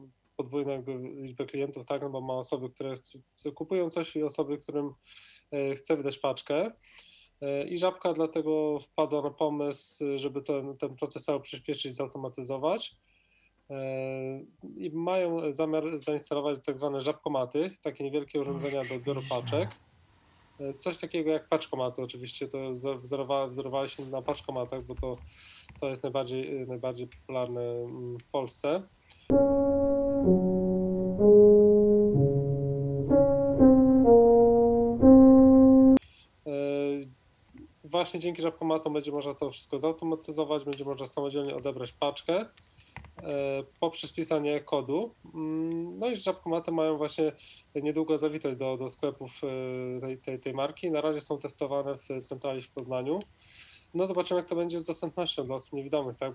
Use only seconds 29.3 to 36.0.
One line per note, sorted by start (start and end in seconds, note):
29.30 30.24 C#4
30.24 31.18 F#3
31.18 32.14 G#3
32.14 33.09 C#3
33.09 33.57 C#4
33.59 34.04 C4
34.04 34.99 A#3
35.01 35.97 C4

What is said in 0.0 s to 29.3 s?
podwójną liczbę klientów, tak, no bo ma osoby, które kupują coś i osoby, którym e, chce wydać paczkę. I Żabka dlatego wpadła na pomysł, żeby ten, ten proces cały przyspieszyć, zautomatyzować. I mają zamiar zainstalować tak zwane żabkomaty, takie niewielkie urządzenia do odbioru paczek. Coś takiego jak paczkomaty oczywiście, to wzorowa, wzorowali się na paczkomatach, bo to, to jest najbardziej, najbardziej popularne mm, w Polsce.